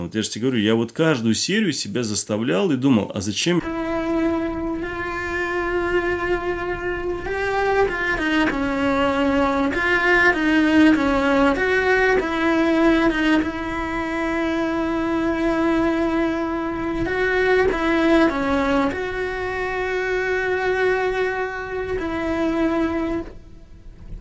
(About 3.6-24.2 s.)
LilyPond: \new Staff \with { instrumentName = "cello" } { \time 4/4 \tempo 4 = 98 e'2 f'2~ | f'2 g'4 f'8 dis'8 | cis'2 f'4 dis'4 | cis'4 fis'4 e'4. dis'8 |
e'1~ | e'2 fis'4 e'4 | cis'4 fis'2.~ | fis'2 e'2 | }